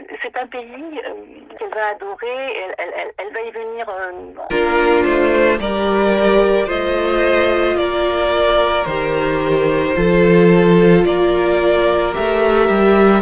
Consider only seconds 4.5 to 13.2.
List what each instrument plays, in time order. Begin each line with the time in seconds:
4.50 cello A#3, viola D4, violin F4 A#4
5.04 cello A3, violin C5
5.59 cello G3, viola G4, violin A#4 D5
6.66 cello A3, viola F4, violin C5 D#5
7.76 cello A#3, violin A#4 D5
8.85 cello D#3, viola G4, violin C5
9.94 cello F3, viola F4, violin A4
11.04 cello A#3, violin A#4 D5
12.12 cello A3, viola G4, violin E5
12.68 cello G3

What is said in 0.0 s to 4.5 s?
C'est un pays euh, qu'elle va adorer, elle, va y venir euh,